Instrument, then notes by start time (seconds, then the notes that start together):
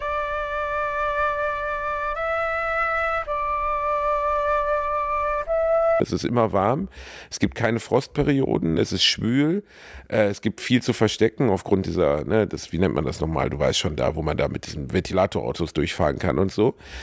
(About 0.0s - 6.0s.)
flute
0.00 D5
2.15 E5
3.26 D5
5.46 E5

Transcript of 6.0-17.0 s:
Es ist immer warm, es gibt keine Frostperioden, es ist schwül, äh, es gibt viel zu verstecken aufgrund dieser, ne, das, wie nennt man das nochmal? Du weißt schon da, wo man da mit diesen Ventilatorautos durchfahren kann und so.